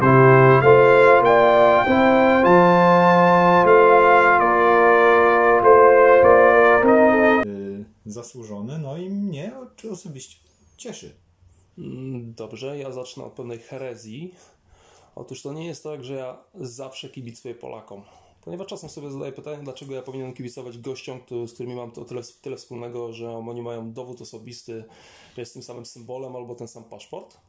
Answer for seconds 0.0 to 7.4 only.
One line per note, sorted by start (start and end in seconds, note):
0.00 0.61 C3
0.00 0.64 E4
0.00 0.61 G4
0.00 0.61 C5
0.61 1.20 A3
0.61 1.86 F4
0.61 1.23 C5
0.61 1.21 F5
1.20 1.81 A#3
1.20 2.44 G5
1.26 1.85 D5
1.85 2.44 C4
1.85 2.42 E4
1.85 4.42 C5
2.42 3.64 F3
2.42 6.81 F4
2.42 3.65 A5
3.64 4.39 A3
3.64 4.39 F5
4.39 5.61 A#3
4.39 5.63 A#4
4.39 5.60 D5
5.61 6.21 A3
5.61 6.53 C5
5.61 6.23 C5
6.22 6.82 A#3
6.22 6.84 D5
6.53 7.11 A#4
6.82 7.42 C4
6.82 7.43 D#4
6.82 7.43 D#5
7.11 7.42 A4